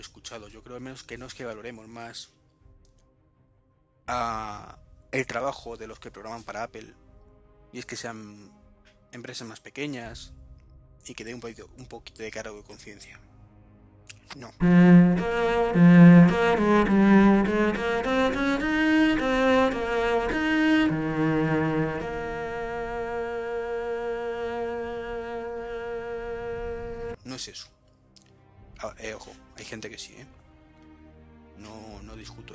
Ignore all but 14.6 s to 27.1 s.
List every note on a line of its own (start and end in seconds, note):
14.60 15.17 F3
15.18 15.74 A#3
15.74 16.29 F3
16.29 16.57 A#3
16.57 16.86 G#3
16.88 17.45 G3
17.46 17.75 G#3
17.76 18.04 A#3
18.04 18.33 C4
18.34 18.60 C#4
18.60 19.17 D#4
19.19 19.72 C4
19.72 20.29 A#3
20.32 20.89 D#4
20.89 22.00 D#3
22.00 27.14 A#3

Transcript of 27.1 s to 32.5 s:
no es eso. Eh, ojo, hay gente que sí, ¿eh? No, no discuto